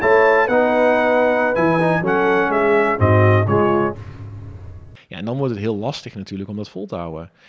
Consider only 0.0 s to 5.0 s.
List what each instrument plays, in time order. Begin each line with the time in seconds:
0.00 tuba A3, trombone E4, horn C#5, trumpet A5
0.45 tuba B3, trombone D#4, horn B4, trumpet F#5
1.55 tuba E3, trombone E4, trumpet G#5
1.79 trombone D#4
2.01 tuba F#3, trombone C#4, horn A4, trumpet F#5
2.48 tuba G#3, horn G#4, trumpet E5
2.98 tuba G#2, trombone C4, horn F#4, trumpet D#5
3.46 tuba C#3, trombone G#3, horn F4, trumpet C#5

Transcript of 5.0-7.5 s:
Ja, en dan wordt het heel lastig natuurlijk om dat vol te houden.